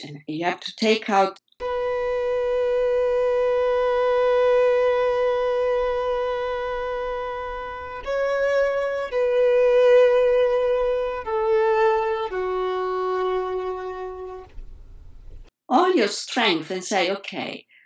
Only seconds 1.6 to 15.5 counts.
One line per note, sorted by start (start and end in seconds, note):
1.60 8.03 B4
8.04 9.11 C#5
9.11 11.24 B4
11.24 12.30 A4
12.30 14.44 F#4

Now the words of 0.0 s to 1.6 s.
and you have to take out